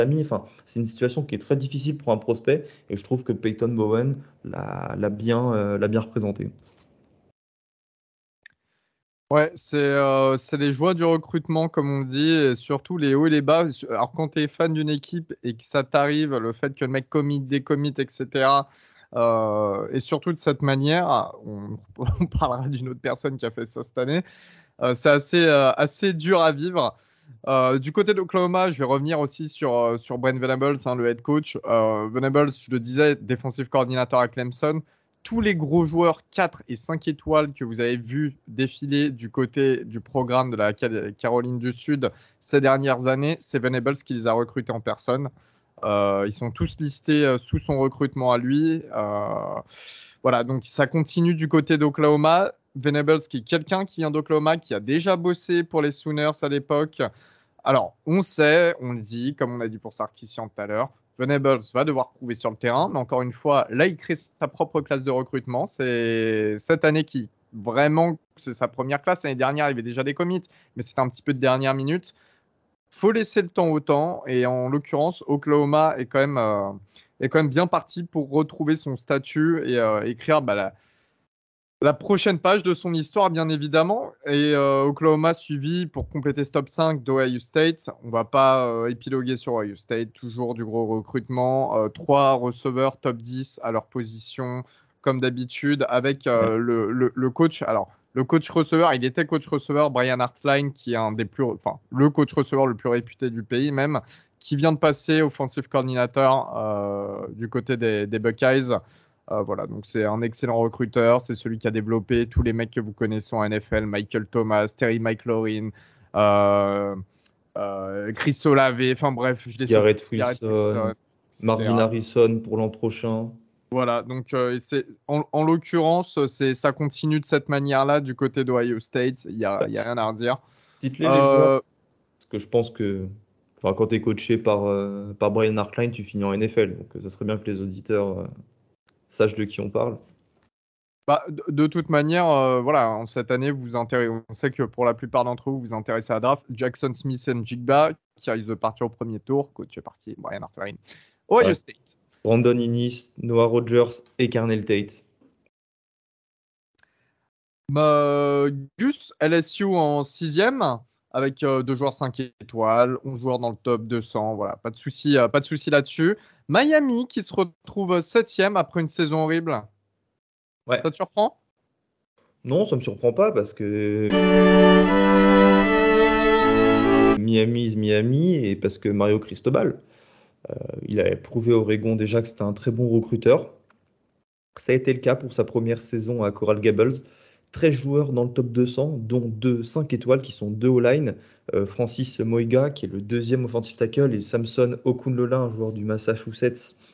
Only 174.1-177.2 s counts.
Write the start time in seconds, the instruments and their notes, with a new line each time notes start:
174.10 cello F#3, viola D4, violin A4 D5
174.85 cello G3, violin B4 E5
175.64 cello A3, violin A4
176.41 cello A2, viola C#4
176.83 violin G4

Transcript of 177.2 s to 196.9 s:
Miami is Miami et parce que Mario Cristobal, euh, il a prouvé au Oregon déjà que c'était un très bon recruteur. Ça a été le cas pour sa première saison à Coral Gables. 13 joueurs dans le top 200, dont deux 5 étoiles qui sont deux all-line. Euh, Francis Moiga, qui est le deuxième offensive tackle, et Samson Okunlola, un joueur du Massachusetts,